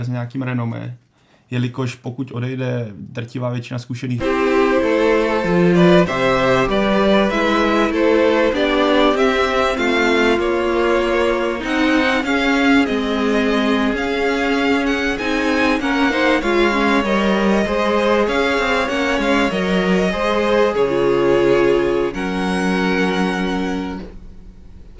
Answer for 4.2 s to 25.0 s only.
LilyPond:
<<
  \new Staff \with { instrumentName = "violin" } { \time 4/4 \tempo 4 = 97 c''2~ c''8 d''8 e''4 | d''4 e''4 c''4 d''4 | e''4 f''4 cis''2 | fis''4 f''4 dis''4.~ dis''16 f''16~ |
f''4~ f''16 fis''8 gis''4 fis''4 f''16~ | f''8. dis''2 f''4 fis''16~ | fis''16 f''8 dis''2 cis''4~ cis''16~ | cis''4 fis''2. | }
  \new Staff \with { instrumentName = "violin" } { \time 4/4 g'4 a'4. b'8 c''4 | b'2 a'4 g'4~ | g'4 f'2. | dis'4 gis'2.~ |
gis'2~ gis'8. ais'8 c''8 cis''16~ | cis''4.~ cis''16 c''4 cis''4~ cis''16~ | cis''4.~ cis''16 c''4 gis'4~ gis'16~ | gis'4 ais'2. | }
  \new Staff \with { instrumentName = "viola" } { \time 4/4 e'2 f'4 g'4~ | g'4 e'2 d'4 | c'2 ais2 | dis'4 cis'4 c'4.~ c'16 cis'16~ |
cis'4.~ cis'16 dis'4 cis'8 dis'8 f'16~ | f'16 cis'8 ais'4 gis'2 cis'16~ | cis'8. ais'4 gis'4~ gis'16 f'4~ | f'4 cis'2. | }
  \new Staff \with { instrumentName = "cello" } { \time 4/4 c'4 a4 f4 c4 | g4 gis4 a4 b4 | c'4 a4 ais2 | c'4 cis'4 gis4.~ gis16 cis'16~ |
cis'4.~ cis'16 c'4 ais4 gis16~ | gis8. g4 gis4 cis'8 c'8 ais16~ | ais16 gis8 fis4 gis4 cis4~ cis16~ | cis4 fis2. | }
>>